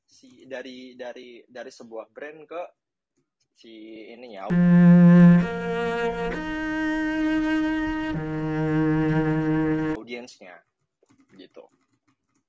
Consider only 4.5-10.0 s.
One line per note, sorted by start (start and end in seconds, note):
4.50 5.40 F3
5.40 6.31 A#3
6.33 8.14 D#4
8.14 9.95 D#3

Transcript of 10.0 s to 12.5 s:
audiensnya gitu.